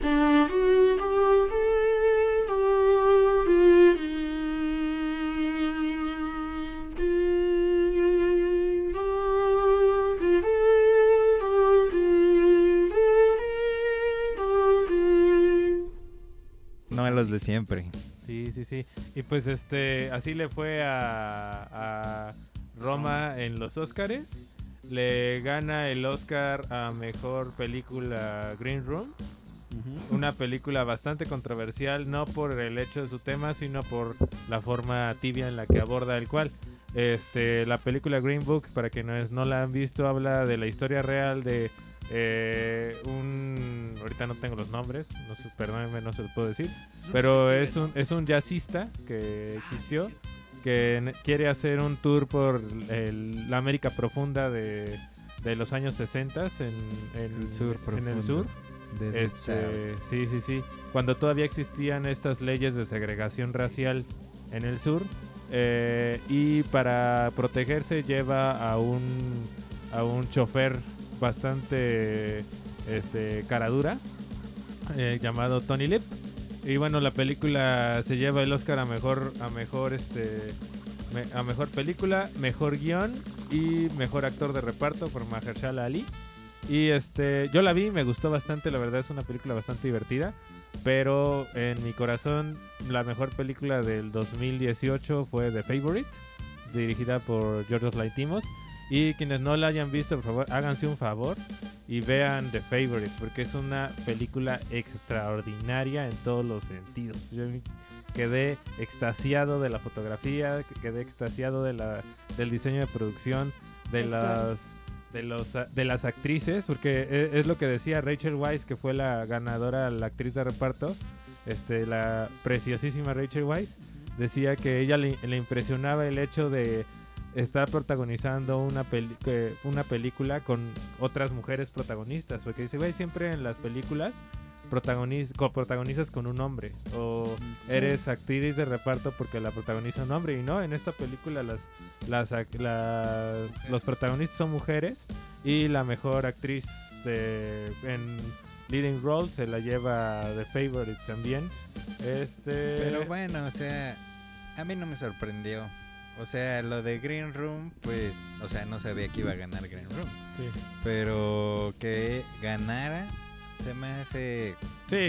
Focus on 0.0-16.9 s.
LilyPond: \new Staff \with { instrumentName = "viola" } { \time 4/4 \tempo 4 = 121 d'4 fis'4 g'4 a'4~ | a'4 g'2 f'4 | dis'1~ | dis'2 f'2~ |
f'2 g'2~ | g'8 f'8 a'2 g'4 | f'2 a'4 ais'4~ | ais'4 g'4 f'2 | }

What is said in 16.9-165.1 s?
no a los de siempre. Sí, sí, sí. Y pues este, así le fue a, a Roma en los Oscars. Le gana el Oscar a mejor película Green Room. Una película bastante controversial, no por el hecho de su tema, sino por la forma tibia en la que aborda el cual. Este, la película Green Book, para quienes no la han visto, habla de la historia real de eh, un... Ahorita no tengo los nombres, no sé, perdónenme, no se los puedo decir. Pero es un, es un jazzista que existió, que quiere hacer un tour por el- la América profunda de, de los años 60 en, en, El sur en el profundo. sur. Este, sí, sí, sí. Cuando todavía existían estas leyes de segregación racial en el sur. eh, y para protegerse lleva a un, a un chofer bastante este, caradura eh, llamado Tony Lip. Y bueno, la película se lleva el Oscar a mejor, a mejor, este, me- a mejor película, mejor guion y mejor actor de reparto por Mahershala Ali. Y este, yo la vi, me gustó bastante, la verdad es una película bastante divertida. Pero en mi corazón, la mejor película del 2018 fue The Favorite, dirigida por George Laitimos. Y quienes no la hayan visto, por favor, háganse un favor y vean The Favorite, porque es una película extraordinaria en todos los sentidos. Yo quedé extasiado de la fotografía, quedé extasiado de la, del diseño de producción, de Vestuario. las de los de las actrices, porque e- es, lo que decía Rachel Weisz, que fue la ganadora, la actriz de reparto, este, la preciosísima Rachel Weisz, decía que ella le, le impresionaba el hecho de estar protagonizando una, peli- una película con otras mujeres protagonistas, porque dice, güey, siempre en las películas protagoniz protagonizas con un hombre o Sí. eres actriz de reparto porque la protagoniza un hombre y no, en esta película las, las, las- los protagonistas son mujeres y la mejor actriz de, en leading role se la lleva The Favorite también. Este Pero bueno, o sea, a mí no me sorprendió. O sea, lo de Green Room, pues, o sea, no sabía que iba a ganar Green Room. sí. Pero que ganara, se me hace, Sí.